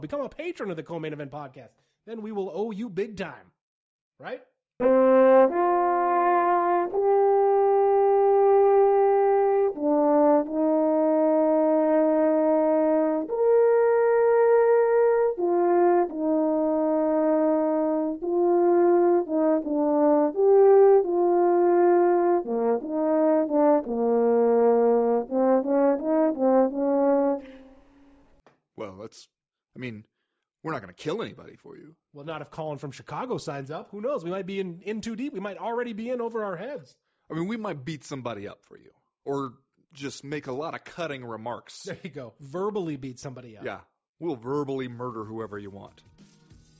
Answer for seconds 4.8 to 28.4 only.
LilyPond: \new Staff \with { instrumentName = "horn" } { \time 4/4 \tempo 4 = 85 c'4 f'2 g'4~ | g'2. d'4 | dis'1 | ais'2. f'4 |
dis'2. f'4~ | f'8 dis'8 d'4 g'4 f'4~ | f'4 ais8 dis'4 d'8 ais4~ | ais4 c'8 cis'8 dis'8 c'8 cis'4 | }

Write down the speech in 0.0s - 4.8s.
Become a patron of the Co Main Event Podcast. Then we will owe you big time. Right?